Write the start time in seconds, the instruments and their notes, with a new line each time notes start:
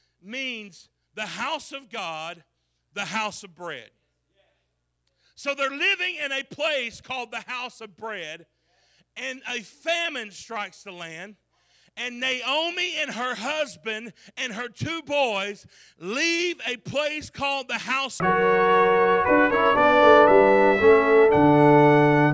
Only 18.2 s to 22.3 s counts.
18.20 tuba F#3, trombone F#4, horn A#4, trumpet C#5
19.24 tuba D4, trumpet B4, horn B4
19.49 tuba C#4, trombone E4, horn A#4, trumpet C#5
19.74 tuba B3, trombone D4, horn B4, trumpet D5
20.02 tuba A3
20.26 tuba G3, trumpet E5
20.80 tuba A3, trombone C#4, horn A4
21.29 tuba D3, trombone D4, trumpet F#5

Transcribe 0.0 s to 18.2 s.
means the house of God, the house of bread. So they're living in a place called the house of bread, and a famine strikes the land. And Naomi and her husband and her two boys leave a place called the house